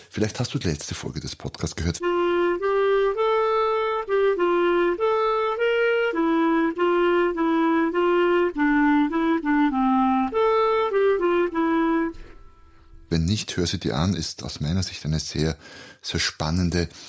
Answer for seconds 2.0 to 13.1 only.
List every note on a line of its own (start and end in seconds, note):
2.00 2.59 F4
2.59 3.15 G4
3.15 4.04 A4
4.07 4.36 G4
4.36 4.96 F4
4.98 5.57 A4
5.57 6.13 A#4
6.13 6.72 E4
6.76 7.34 F4
7.34 7.91 E4
7.91 8.51 F4
8.55 9.09 D4
9.09 9.39 E4
9.42 9.70 D4
9.70 10.30 C4
10.32 10.91 A4
10.91 11.19 G4
11.19 11.48 F4
11.51 12.11 E4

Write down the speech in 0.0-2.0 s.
Vielleicht hast du die letzte Folge des Podcasts gehört.